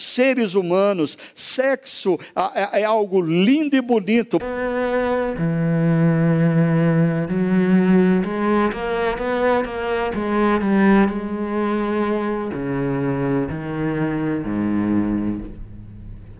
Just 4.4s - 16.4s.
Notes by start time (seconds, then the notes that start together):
4.40 B3
5.37 E3
7.28 F#3
8.24 G#3
8.72 A#3
9.17 B3
9.64 A#3
10.14 G#3
10.61 G3
11.08 G#3
12.53 C#3
13.49 D#3
14.44 G#2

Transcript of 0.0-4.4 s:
seres humanos. Sexo é, é algo lindo e bonito